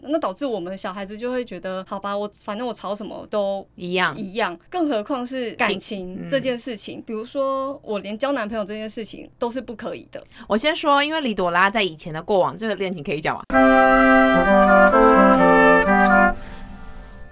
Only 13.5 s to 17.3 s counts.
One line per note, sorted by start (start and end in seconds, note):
13.50 14.32 C4
13.50 14.44 C4
13.50 14.66 G4
13.50 14.45 E5
14.33 14.45 F3
14.45 14.91 G3
14.45 14.90 B3
14.45 14.92 D5
14.66 14.90 F4
14.90 15.15 A3
14.90 15.84 C4
14.90 15.37 E4
14.90 15.38 C5
15.15 15.36 G3
15.36 15.82 F3
15.36 15.85 A4
15.36 16.31 D5
15.85 16.32 G3
15.85 16.32 B3
15.85 16.08 G4
16.08 16.31 F4